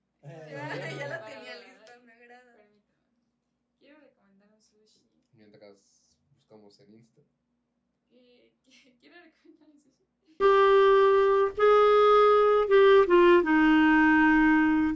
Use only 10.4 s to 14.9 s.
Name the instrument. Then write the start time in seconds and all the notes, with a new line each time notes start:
clarinet
10.40 G4
11.57 G#4
12.68 G4
13.06 F4
13.42 D#4